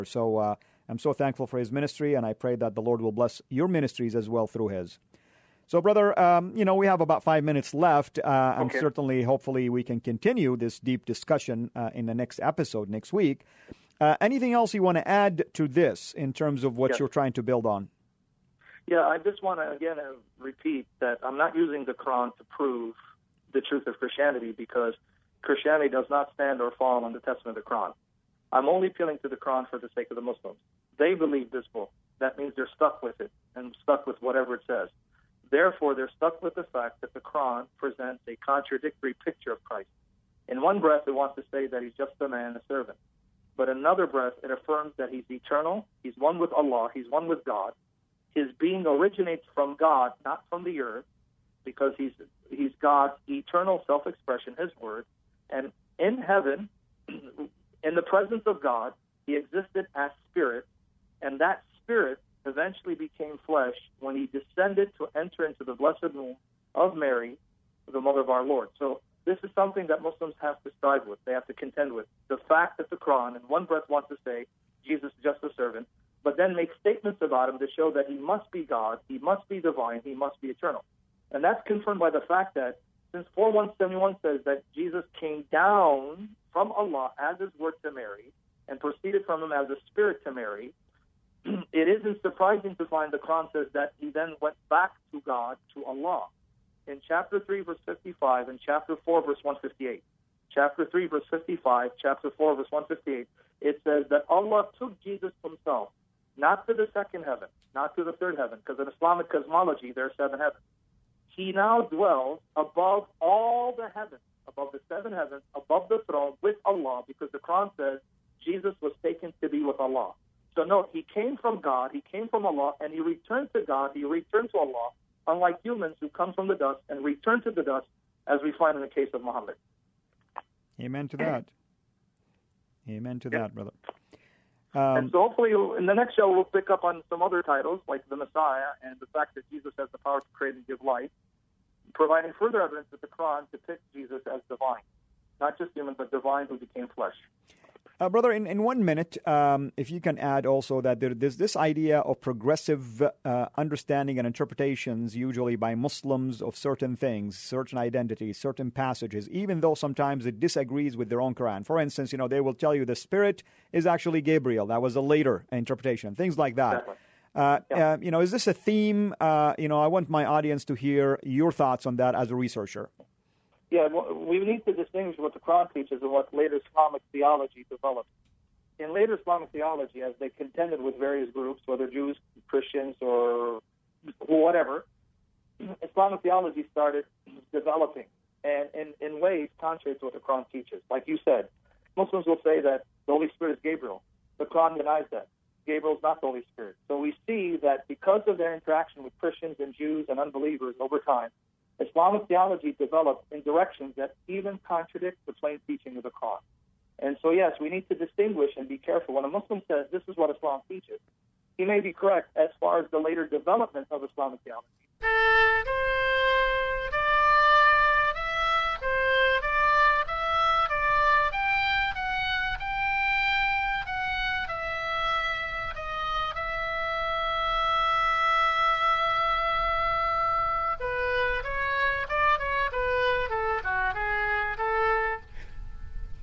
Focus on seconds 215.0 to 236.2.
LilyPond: \new Staff \with { instrumentName = "oboe" } { \time 4/4 \tempo 4 = 95 a'4 c''2 d''4~ | d''4 e''4 c''4 d''4 | e''4 d''4 g''4 fis''4 | g''2 fis''4 e''4~ |
e''4 dis''4 e''2~ | e''1~ | e''4 b'4 cis''4 d''8 cis''8 | b'4 a'8 fis'8 gis'4 a'4 | }